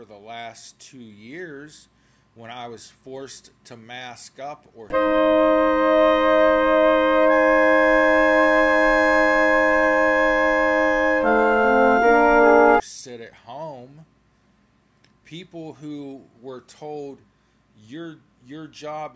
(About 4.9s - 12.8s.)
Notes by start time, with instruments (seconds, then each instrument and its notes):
4.90 bassoon G#3, horn D#4, flute C5, clarinet D#5
7.28 clarinet G#5
11.22 bassoon A3, clarinet F5
11.62 horn C4
12.00 bassoon A#3, horn D4, flute A#4
12.41 flute G#4